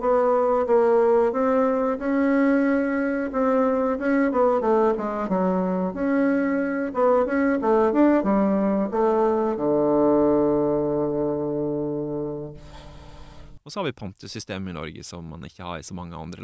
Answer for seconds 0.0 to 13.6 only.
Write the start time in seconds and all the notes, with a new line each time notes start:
0.00 B3
0.66 A#3
1.32 C4
1.98 C#4
3.32 C4
3.98 C#4
4.31 B3
4.60 A3
4.97 G#3
5.28 F#3
5.93 C#4
6.93 B3
7.25 C#4
7.61 A3
7.92 D4
8.23 G3
8.91 A3
9.56 D3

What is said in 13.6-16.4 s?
Og så har vi pantesystem i Norge som man ikke har i så mange andre